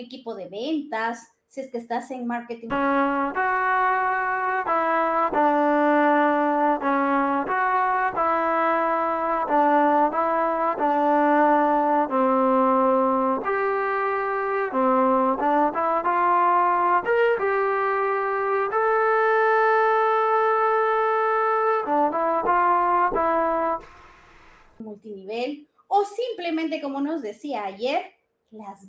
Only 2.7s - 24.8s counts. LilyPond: \new Staff \with { instrumentName = "trombone" } { \time 4/4 \tempo 4 = 91 cis'4 fis'2 e'4 | d'2~ d'16 cis'4 fis'8.~ | fis'16 e'2 d'4 e'8.~ | e'16 d'2 c'4.~ c'16~ |
c'16 g'2 c'4 d'8 e'16~ | e'16 f'4. ais'8 g'4.~ g'16~ | g'16 a'2.~ a'8.~ | a'4 d'8 e'8 f'4 e'4 | }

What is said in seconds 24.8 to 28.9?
multinivel, o simplemente, como nos decía ayer, las